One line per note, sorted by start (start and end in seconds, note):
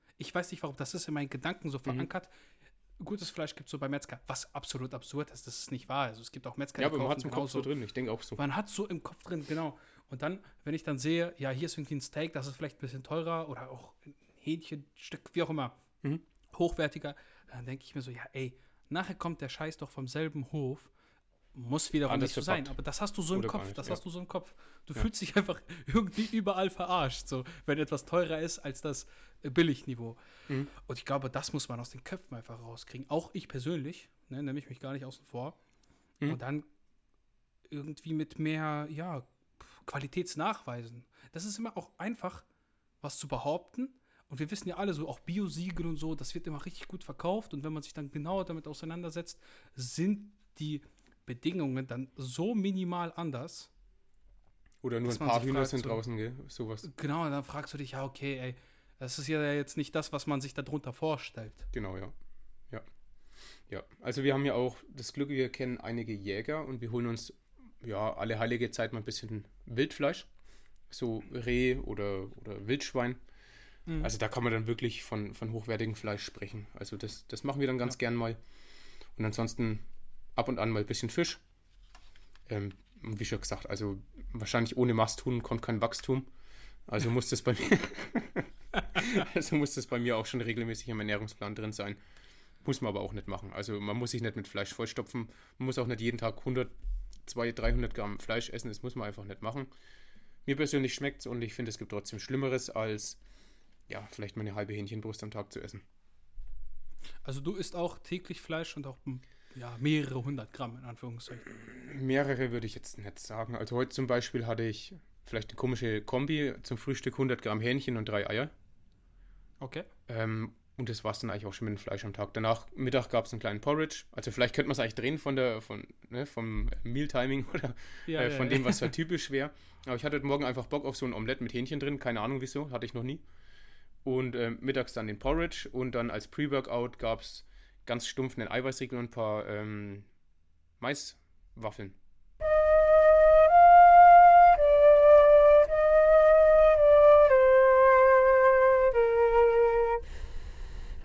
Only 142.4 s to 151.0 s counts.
142.40 143.47 D#5
143.47 144.56 F5
144.57 145.66 D5
145.67 146.75 D#5
146.75 147.29 D5
147.29 148.93 C5
148.93 150.02 A#4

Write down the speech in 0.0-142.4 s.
Ich weiß nicht warum, das ist in meinen Gedanken Mhm. so verankert. Gutes Fleisch gibt es so bei Metzger, was absolut absurd ist, das ist nicht wahr. Also es gibt auch Metzger, Ja, aber man hat es im Kopf so drin, ich denke auch so. man hat so im Kopf drin, genau. Und dann, wenn ich dann sehe, ja, hier ist irgendwie ein Steak, das ist vielleicht ein bisschen teurer oder auch ein Hähnchenstück, wie auch immer, Mhm. Hochwertiger, dann denke ich mir so, ja, ey, nachher kommt der Scheiß doch vom selben Hof. Muss wiederum Anders nicht so sein, aber das hast du so im Oder Kopf, nicht, das ja. hast du so im Kopf. Du fühlst dich einfach irgendwie überall verarscht, so, wenn etwas teurer ist als das äh, Billigniveau. Mhm. Und ich glaube, das muss man aus den Köpfen einfach rauskriegen. Auch ich persönlich, ne, nehme ich mich gar nicht außen vor. Mhm. Und dann irgendwie mit mehr, ja, Qualitätsnachweisen. Das ist immer auch einfach, was zu behaupten. Und wir wissen ja alle so, auch Biosiegel und so, das wird immer richtig gut verkauft. Und wenn man sich dann genauer damit auseinandersetzt, sind die Bedingungen dann so minimal anders. Oder nur ein paar Hühner sind draußen, gell? Sowas. Genau, dann fragst du dich, ja, okay, ey, das ist ja jetzt nicht das, was man sich darunter vorstellt. Genau, ja. Ja. Ja. Also wir haben ja auch das Glück, wir kennen einige Jäger und wir holen uns ja alle heilige Zeit mal ein bisschen Wildfleisch. So Reh oder, oder Wildschwein. Mhm. Also da kann man dann wirklich von, von hochwertigem Fleisch sprechen. Also das, das machen wir dann ganz gern mal. Und ansonsten ab und an mal ein bisschen Fisch. Ähm, wie schon gesagt, also wahrscheinlich ohne Masthuhn kommt kein Wachstum. Also muss das bei mir, also muss das bei mir auch schon regelmäßig im Ernährungsplan drin sein. Muss man aber auch nicht machen. Also man muss sich nicht mit Fleisch vollstopfen. Man muss auch nicht jeden Tag 100, 200, 300 Gramm Fleisch essen. Das muss man einfach nicht machen. Mir persönlich schmeckt es und ich finde, es gibt trotzdem Schlimmeres als, ja, vielleicht mal eine halbe Hähnchenbrust am Tag zu essen. Also du isst auch täglich Fleisch und auch ja, mehrere hundert Gramm in Anführungszeichen. Mehrere würde ich jetzt nicht sagen. Also heute zum Beispiel hatte ich vielleicht eine komische Kombi zum Frühstück 100 Gramm Hähnchen und drei Eier. Okay. Ähm, und das war es dann eigentlich auch schon mit dem Fleisch am Tag. Danach, Mittag gab es einen kleinen Porridge. Also vielleicht könnte man es eigentlich drehen von der, von, ne, vom Mealtiming oder Ja, äh, von ja. dem, was halt typisch wäre. Aber ich hatte heute Morgen einfach Bock auf so ein Omelett mit Hähnchen drin. Keine Ahnung wieso, hatte ich noch nie. Und ähm, mittags dann den Porridge und dann als Pre-Workout gab es ganz stumpf einen Eiweißriegel und ein paar ähm, Maiswaffeln.